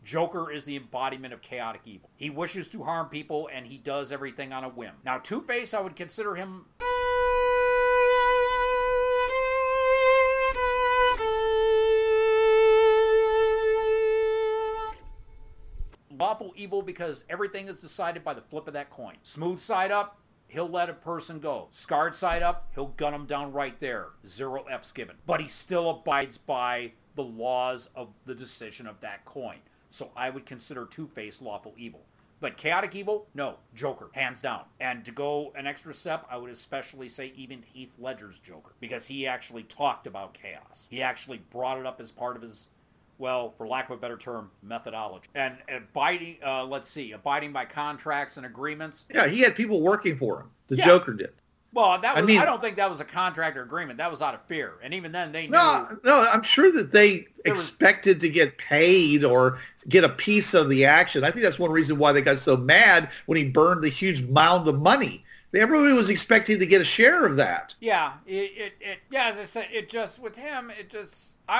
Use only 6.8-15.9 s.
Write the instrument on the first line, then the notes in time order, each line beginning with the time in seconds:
violin
6.80 B4
9.29 C5
10.54 B4
11.18 A4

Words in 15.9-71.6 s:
lawful evil because everything is decided by the flip of that coin. Smooth side up, he'll let a person go. Scarred side up, he'll gun him down right there. Zero F's given. But he still abides by the laws of the decision of that coin. So I would consider Two Face lawful evil. But chaotic evil, no, Joker, hands down. And to go an extra step, I would especially say even Heath Ledger's Joker, because he actually talked about chaos. He actually brought it up as part of his, well, for lack of a better term, methodology. And abiding, uh, let's see, abiding by contracts and agreements. Yeah, he had people working for him. The Yeah. Joker did. Well, that was, I I, don't think that was a contract or agreement. That was out of fear. And even then, they knew. No, no, I'm sure that they There was- expected to get paid or get a piece of the action. I think that's one reason why they got so mad when he burned the huge mound of money. Everybody was expecting to get a share of that. Yeah, it, it, it, yeah, as I said, it just, with him, it just, I